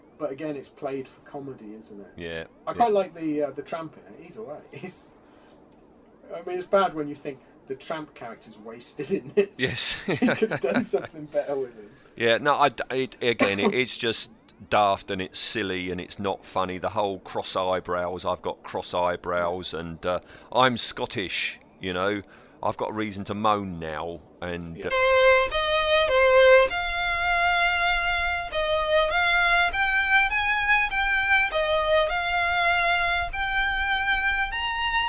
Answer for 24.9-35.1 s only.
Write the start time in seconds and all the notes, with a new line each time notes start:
24.90 C5
25.51 D#5
26.08 C5
26.70 F5
28.52 D#5
29.11 F5
29.72 G5
30.30 G#5
30.90 G5
31.51 D#5
32.09 F5
33.32 G5
34.51 A#5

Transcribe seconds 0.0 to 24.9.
but again, it's played for comedy, isn't it? Yeah. I yeah. quite like the uh, the tramp in it. He's alright. He's. I mean, it's bad when you think the tramp character's wasted in this. Yes. he could have done something better with him. Yeah, no, I, it, again, it, it's just daft and it's silly and it's not funny. The whole cross eyebrows, I've got cross eyebrows and uh, I'm Scottish, you know. I've got a reason to moan now, and Yeah.